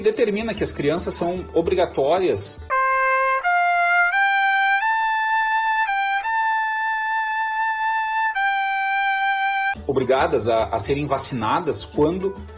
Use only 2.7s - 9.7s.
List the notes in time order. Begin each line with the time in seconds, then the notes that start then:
2.70 C5
3.43 F5
4.11 G5
4.80 A5
5.86 G5
6.23 A5
8.34 G5